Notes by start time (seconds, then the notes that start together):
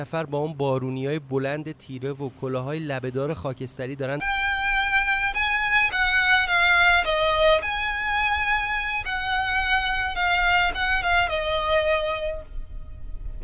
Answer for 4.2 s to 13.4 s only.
4.20 G5
5.34 G#5
5.92 F#5
6.47 F5
7.04 D#5
7.62 G#5
9.05 F#5
10.15 F5
10.74 F#5
11.03 F5
11.29 D#5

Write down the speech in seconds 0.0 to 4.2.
نفر با اون بارونی های بلند تیره و کلاهای لبهدار خاکستری دارن